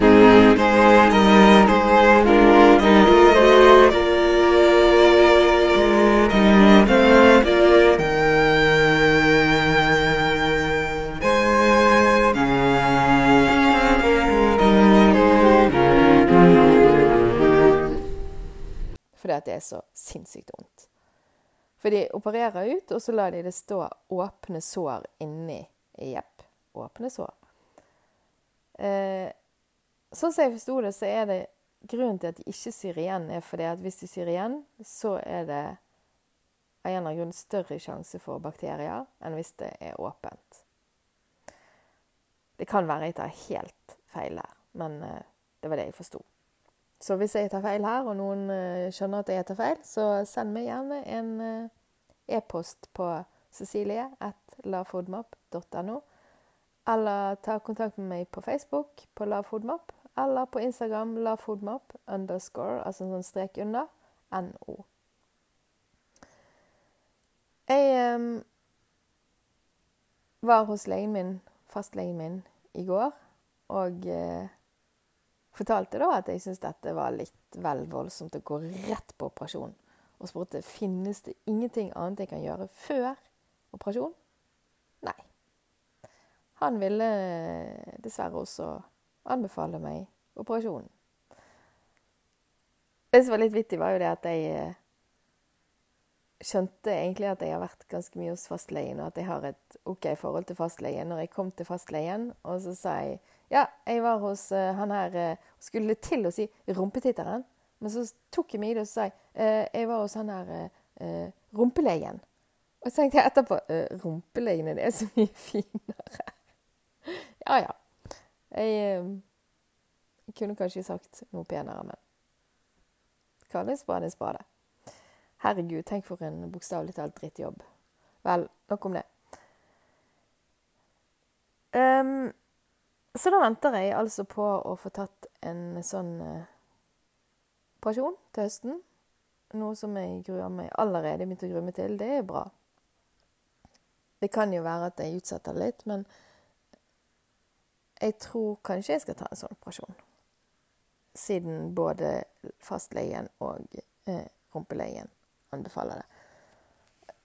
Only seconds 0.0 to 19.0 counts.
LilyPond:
<<
  \new Staff \with { instrumentName = "violin" } { \time 4/4 \tempo 4 = 107 gis'4 c''4 dis''4 c''4 | ais'4 dis''2 d''4~ | d''2.~ d''16 dis''8.~ | dis''16 f''4 d''4 g''4.~ g''16~ |
g''1 | gis''2 f''2~ | f''2 dis''4 c''4 | ais'4 gis'2 g'4 | }
  \new Staff \with { instrumentName = "flute" } { \time 4/4 dis'4 gis'4 ais'4 gis'4 | f'4 ais'4 c''4 ais'4~ | ais'1~ | ais'16 c''4 ais'2~ ais'8.~ |
ais'1 | c''2 gis'2~ | gis'4 ais'2 gis'8 g'8 | f'2. dis'4 | }
  \new Staff \with { instrumentName = "viola" } { \time 4/4 c'4 dis'2. | d'4 dis'8 f'8 fis'4 f'4~ | f'2.~ f'16 dis'8 d'16~ | d'16 c'4 f'4 dis'4.~ dis'16~ |
dis'1~ | dis'2 cis'2~ | cis'2 dis'2 | cis'4 c'4 ais2 | }
  \new Staff \with { instrumentName = "cello" } { \time 4/4 gis,4 gis4 g4 gis4~ | gis4 g8 a4. ais4~ | ais2~ ais16 gis4 g8.~ | g16 a4 ais4 dis4.~ dis16~ |
dis1 | gis2 cis2 | cis'8 c'8 ais8 gis8 g4 gis4 | cis8 dis8 f8 dis8 d8 ais,8 dis4 | }
>>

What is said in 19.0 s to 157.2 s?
Fordi at det er så sinnssykt vondt. For de opererer ut, og så lar de det stå åpne sår inni. Jepp, åpne sår. Eh, sånn som jeg forsto det, så er det grunnen til at de ikke syr igjen, er fordi at hvis de syr igjen, så er det av en eller annen grunn større sjanse for bakterier enn hvis det er åpent. Det kan være jeg tar helt feil her, men uh, det var det jeg forsto. Så hvis jeg tar feil her, og noen uh, skjønner at jeg tar feil, så send meg gjerne en uh, e-post på cecilie.lavfodmap.no. Eller ta kontakt med meg på Facebook på lavfodmap, eller på Instagram lavfodmap underscore, altså en sånn strek under, no. Jeg um, var hos legen min fastlegen min i går og eh, fortalte da at jeg syntes dette var litt vel voldsomt å gå rett på operasjon. Og spurte finnes det ingenting annet jeg kan gjøre før operasjon. Nei. Han ville dessverre også anbefale meg operasjonen. Det som var litt vittig, var jo det at jeg eh, skjønte egentlig at jeg har vært ganske mye hos fastlegen, og at jeg har et OK forhold til fastlegen. Når jeg kom til fastlegen, og så sa jeg ja, jeg var hos uh, han her uh, Skulle til å si rumpetitteren, men så tok jeg meg i det og sa jeg uh, jeg var hos han her rumpelegen. Og så tenkte jeg etterpå rumpelegen, det er så mye finere. ja ja. Jeg, jeg kunne kanskje sagt noe penere, men kall en spade en spade. Herregud, tenk for en bokstavelig talt drittjobb. Vel, nok om det. Um, så da venter jeg altså på å få tatt en sånn uh, operasjon til høsten. Noe som jeg gruer meg allerede begynte å grue meg til. Det er bra. Det kan jo være at jeg utsetter det litt, men jeg tror kanskje jeg skal ta en sånn operasjon. Siden både fastlegen og eh, rumpelegen anbefaler det.